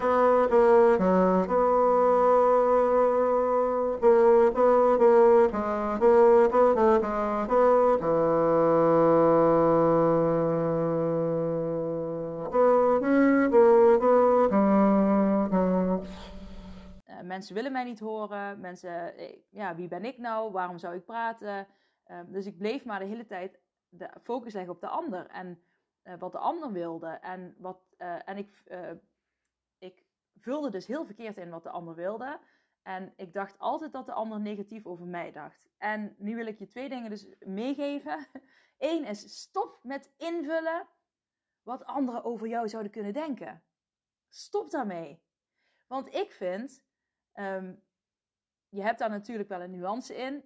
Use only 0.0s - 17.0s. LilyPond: \new Staff \with { instrumentName = "bassoon" } { \time 4/4 \tempo 4 = 120 b4 ais4 fis4 b4~ | b1 | ais4 b4 ais4 gis4 | ais4 b8 a8 gis4 b4 |
e1~ | e1~ | e4 b4 cis'4 ais4 | b4 g2 fis4 | }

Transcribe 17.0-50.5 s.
mensen willen mij niet horen. Mensen, ja, wie ben ik nou? Waarom zou ik praten? Um, dus ik bleef maar de hele tijd de focus leggen op de ander en wat de ander wilde. En, wat, en ik, ik vulde dus heel verkeerd in wat de ander wilde. En ik dacht altijd dat de ander negatief over mij dacht. En nu wil ik je twee dingen dus meegeven. Eén is stop met invullen wat anderen over jou zouden kunnen denken. Stop daarmee. Want ik vind, um, je hebt daar natuurlijk wel een nuance in.